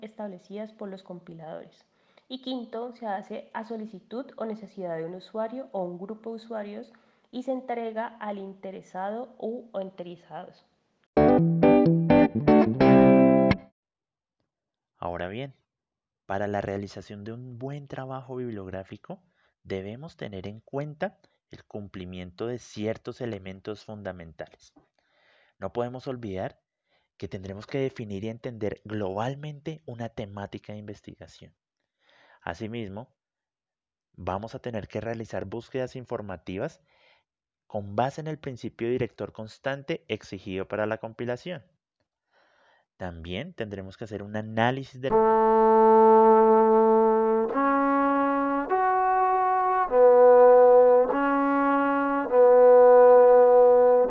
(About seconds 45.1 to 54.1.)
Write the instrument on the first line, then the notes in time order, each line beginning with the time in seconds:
trombone
45.10 A3
47.53 C#4
48.69 F#4
49.88 B3
51.11 C#4
52.28 B3